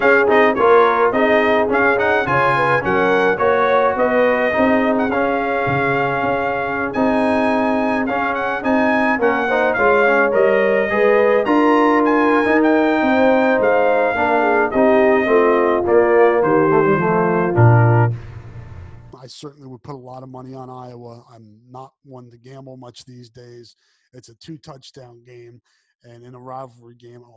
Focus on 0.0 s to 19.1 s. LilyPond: <<
  \new Staff \with { instrumentName = "trumpet" } { \time 4/4 \tempo 4 = 106 f''8 dis''8 cis''4 dis''4 f''8 fis''8 | gis''4 fis''4 cis''4 dis''4~ | dis''8. fis''16 f''2.~ | f''16 gis''2 f''8 fis''8 gis''8.~ |
gis''16 fis''4 f''4 dis''4.~ dis''16~ | dis''16 ais''4 gis''4 g''4.~ g''16 | f''2 dis''2 | d''4 c''2 ais'4 | }
  \new Staff \with { instrumentName = "horn" } { \time 4/4 gis'4 ais'4 gis'2 | cis''8 b'8 ais'4 cis''4 b'4 | gis'1~ | gis'1~ |
gis'16 ais'8 c''8 cis''2 b'8.~ | b'16 ais'2~ ais'8. c''4~ | c''4 ais'8 gis'8 g'4 f'4~ | f'4 g'4 f'2 | }
  \new Staff \with { instrumentName = "trombone" } { \time 4/4 cis'8 dis'8 f'4 dis'4 cis'8 dis'8 | f'4 cis'4 fis'2 | dis'4 cis'2.~ | cis'16 dis'2 cis'4 dis'8.~ |
dis'16 cis'8 dis'8 f'8 cis'8 ais'4 gis'8.~ | gis'16 f'4.~ f'16 dis'2~ | dis'4 d'4 dis'4 c'4 | ais4. a16 g16 a4 d'4 | }
  \new Staff \with { instrumentName = "tuba" } { \time 4/4 cis'8 c'8 ais4 c'4 cis'4 | cis4 fis4 ais4 b4 | c'4 cis'4 cis4 cis'4~ | cis'16 c'2 cis'4 c'8.~ |
c'16 ais4 gis4 g4 gis8.~ | gis16 d'4.~ d'16 dis'4 c'4 | gis4 ais4 c'4 a4 | ais4 dis4 f4 ais,4 | }
>>